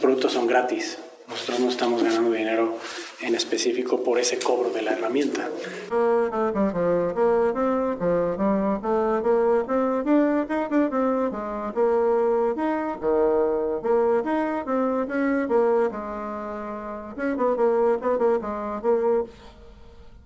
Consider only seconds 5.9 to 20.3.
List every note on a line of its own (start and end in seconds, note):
5.90 6.30 A#3
6.31 6.51 A3
6.54 6.72 G3
6.72 7.14 F3
7.14 7.53 A#3
7.53 7.95 C4
7.99 8.37 F3
8.37 8.78 G3
8.82 9.22 A3
9.22 9.64 A#3
9.67 10.04 C4
10.04 10.46 D4
10.48 10.69 D#4
10.69 10.90 D4
10.90 11.31 C4
11.31 11.72 G#3
11.74 12.55 A#3
12.55 12.97 D#4
13.00 13.82 D#3
13.82 14.23 A#3
14.24 14.65 D#4
14.65 15.07 C4
15.07 15.48 C#4
15.48 15.90 A#3
15.91 17.16 G#3
17.16 17.36 C#4
17.36 17.56 B3
17.56 17.98 A#3
18.01 18.18 B3
18.18 18.39 A#3
18.41 18.82 G#3
18.82 19.23 A#3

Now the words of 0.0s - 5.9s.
productos son gratis. Nosotros no estamos ganando dinero en específico por ese cobro de la herramienta.